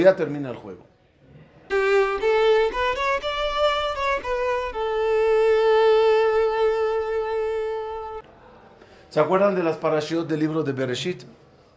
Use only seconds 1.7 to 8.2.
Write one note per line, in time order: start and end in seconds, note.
1.70 2.19 G4
2.20 2.70 A4
2.72 2.95 B4
2.95 3.20 C#5
3.22 3.95 D5
3.95 4.20 C#5
4.22 4.72 B4
4.72 8.21 A4